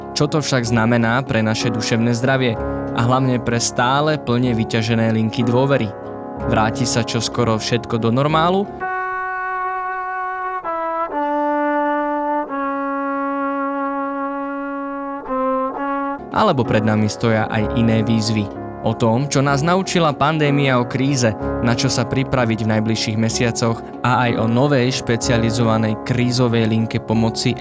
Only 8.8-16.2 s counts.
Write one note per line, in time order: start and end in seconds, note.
8.80 10.64 F#4
10.64 11.10 E4
11.11 12.47 D4
12.47 15.24 C#4
15.27 15.73 C4
15.77 16.19 C#4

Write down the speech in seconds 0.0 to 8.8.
Čo to však znamená pre naše duševné zdravie a hlavne pre stále plne vyťažené linky dôvery? Vráti sa čo skoro všetko do normálu